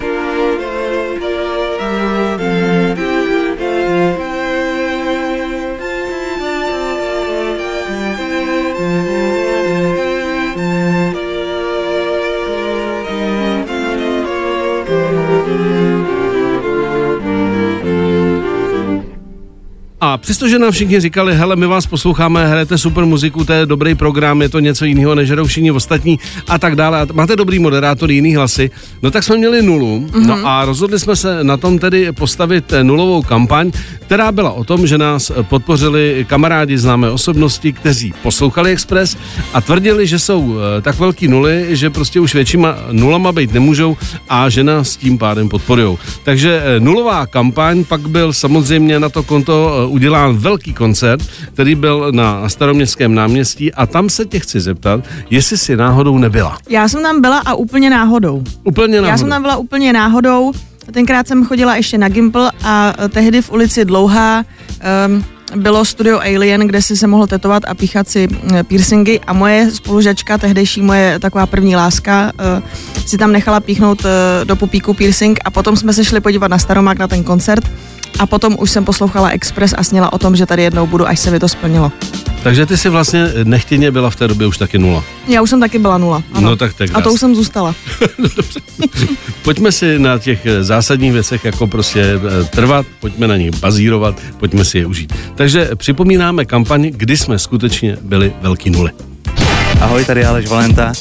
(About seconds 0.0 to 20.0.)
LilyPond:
<<
  \new Staff \with { instrumentName = "violin" } { \time 4/4 \tempo 4 = 101 ais'4 c''4 d''4 e''4 | f''4 g''4 f''4 g''4~ | g''4.~ g''16 a''2~ a''16~ | a''8. g''2 a''4~ a''16~ |
a''8. g''4 a''4 d''4~ d''16~ | d''2 dis''4 f''8 dis''8 | cis''4 c''8 ais'8 gis'4 g'4 | f'4 ais'4 a'4 g'4 | }
  \new Staff \with { instrumentName = "violin" } { \time 4/4 f'2 ais'2 | a'4 g'4 c''2~ | c''2~ c''8. d''4~ d''16~ | d''4.~ d''16 c''2~ c''16~ |
c''2~ c''8. ais'4~ ais'16~ | ais'2. f'4~ | f'4 g'4. f'4 e'8 | f'4 d'8 e'8 f'4. e'16 d'16 | }
  \new Staff \with { instrumentName = "viola" } { \time 4/4 d'4 f'2 g'4 | c'4 e'4 f'4 e'4~ | e'4.~ e'16 f'2~ f'16~ | f'4.~ f'16 e'4 f'4~ f'16~ |
f'4~ f'16 e'8 f'2~ f'16~ | f'2 dis'8 cis'8 c'4 | ais4 g4 c'4 cis'8 c'16 ais16 | a4 ais4 c'4 d'8 ais8 | }
  \new Staff \with { instrumentName = "cello" } { \time 4/4 ais4 a4 ais4 g4 | f4 c'8 ais8 a8 f8 c'4~ | c'4.~ c'16 f'8 e'8 d'8 c'8 ais16~ | ais16 a8 ais8 g8 c'4 f8 g8 a16~ |
a16 f8 c'4 f4 ais4~ ais16~ | ais4 gis4 g4 a4 | ais4 e4 f4 ais,8 c8 | d4 g,4 f,4 ais,8 g,8 | }
>>